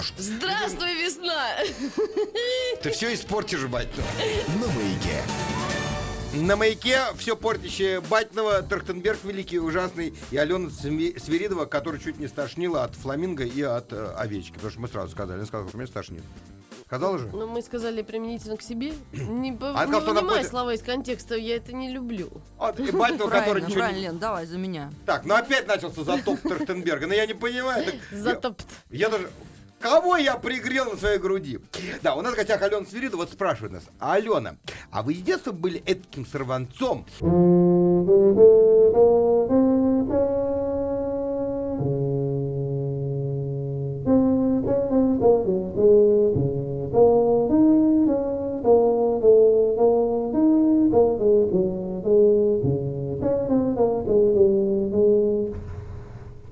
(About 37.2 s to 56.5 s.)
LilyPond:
\new Staff \with { instrumentName = "tuba" } { \time 4/4 \tempo 4 = 105 f4. g8 a4 ais4 | c'4 cis'2. | cis1 | c'4 cis'8 c'8 ais8 fis8 gis4 |
cis4 ais4 dis'4 cis'4 | ais4 a4 ais4 dis'4 | ais8 gis8 fis4 gis4 cis4 | cis'8 c'8 ais8 gis8 g4 gis4 | }